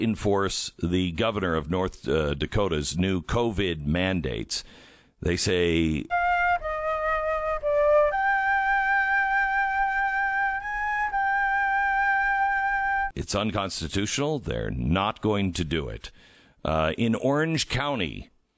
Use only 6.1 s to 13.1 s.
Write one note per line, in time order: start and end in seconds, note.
6.10 6.58 F5
6.60 7.60 D#5
7.61 8.11 D5
8.11 10.60 G5
10.60 11.10 G#5
11.11 13.11 G5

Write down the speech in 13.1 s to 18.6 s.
it's unconstitutional. They're not going to do it. Uh, in Orange County,